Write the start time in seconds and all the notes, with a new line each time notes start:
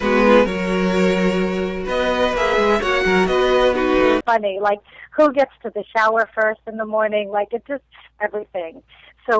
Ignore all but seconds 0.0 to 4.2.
0.00 G#3 B3 F#4 B4
0.26 F4
0.43 F#3 F#4 A#4 C#5
1.84 B3 B4 D#5
2.33 A#3 G#4 E5
2.56 G#3
2.80 A#3 F#4 C#5 F#5
3.05 F#3 A#4
3.26 B3 B4 D#5
3.73 D#4 F#4 B4
3.98 A3